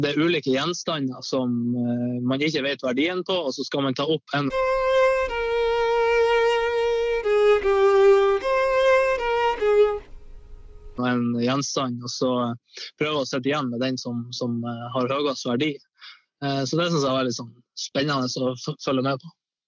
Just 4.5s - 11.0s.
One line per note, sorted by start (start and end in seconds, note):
4.50 5.28 C5
5.28 7.22 A#4
7.22 7.61 G#4
7.62 8.40 G4
8.41 9.18 C5
9.18 9.56 A#4
9.59 9.98 G#4